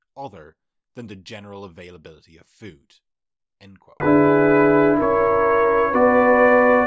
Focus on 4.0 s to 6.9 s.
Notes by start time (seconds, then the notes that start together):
4.00 D4 E4 G#4 B4
4.98 C#4 A#4 C#5
5.90 B3 F#4 B4 D5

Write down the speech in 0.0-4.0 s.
other than the general availability of food.